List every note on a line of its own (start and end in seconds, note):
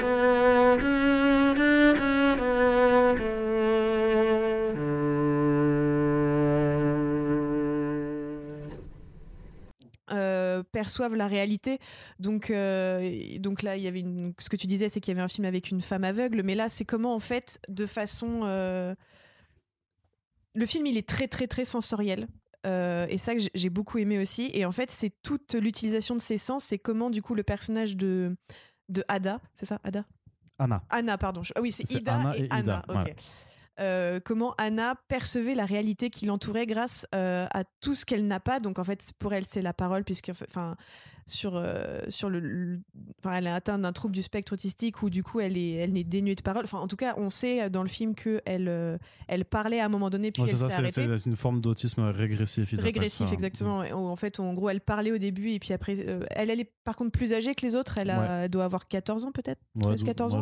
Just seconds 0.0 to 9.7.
0.00 0.79 B3
0.81 1.56 C#4
1.56 1.96 D4
1.98 2.38 C#4
2.38 3.17 B3
3.18 4.74 A3
4.74 8.69 D3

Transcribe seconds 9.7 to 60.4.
euh, perçoivent la réalité donc euh, donc là il y avait une, ce que tu disais c'est qu'il y avait un film avec une femme aveugle mais là c'est comment en fait de façon euh, le film il est très très très sensoriel euh, et ça que j'ai- beaucoup aimé aussi. Et en fait, c'est toute l'utilisation de ses sens. C'est comment, du coup, le personnage de, de Ada, c'est ça, Ada? Anna. Anna, pardon. Ah oui, c'est Ida Anna et, et Ida, Anna. ouais. Euh, comment Anna percevait la réalité qui l'entourait grâce euh, à tout ce qu'elle n'a pas. Donc en fait, pour elle, c'est la parole, puisque enfin sur euh, sur le, le- enfin elle est atteinte d'un trouble du spectre autistique où du coup elle est elle n'est dénuée de parole. Enfin en tout cas, on sait dans le film que elle elle parlait à un moment donné puis Ouais, elle s'est arrêtée. c'est une forme d'autisme régressif. Régressif, exactement. En fait, en gros, elle parlait au début et puis après, elle, elle est par contre plus âgée que les autres. Elle, a, elle doit avoir 14 ans peut-être, Ouais, 13, donc, 14 moi ans?